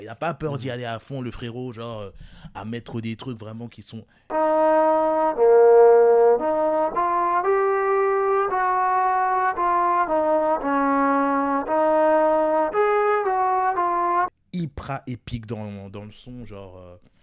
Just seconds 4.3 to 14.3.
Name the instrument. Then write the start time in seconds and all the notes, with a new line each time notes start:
trombone
4.30 D#4
5.35 A#3
6.39 D#4
6.95 F4
7.43 G4
8.50 F#4
9.56 F4
10.07 D#4
10.61 C#4
11.66 D#4
12.72 G#4
13.25 F#4
13.75 F4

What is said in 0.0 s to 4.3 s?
Il n'a pas peur d'y aller à fond, le frérot, genre, euh, à mettre des trucs vraiment qui sont